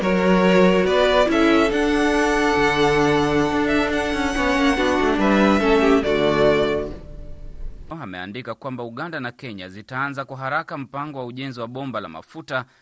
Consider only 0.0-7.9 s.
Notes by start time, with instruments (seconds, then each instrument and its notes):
0.00 cello F#3, viola F#4, violin A#4 C#5
0.85 cello B3, violin B4 D5
1.25 cello C#4, viola E4, violin A4 E5
1.70 cello D4, viola D4, violin F#5
2.56 cello D3
3.51 cello D4
3.67 violin E5
3.92 violin F#5
4.13 cello C#4
4.34 cello B3, viola C#4, violin C#5
4.56 cello A#3
4.76 cello B3, viola D4, violin F#4
5.00 cello A3
5.18 cello G3, violin B4 E5
5.60 cello A3, viola C#4, violin A4
5.80 violin G4
6.03 cello D3, viola A3, violin F#4 D5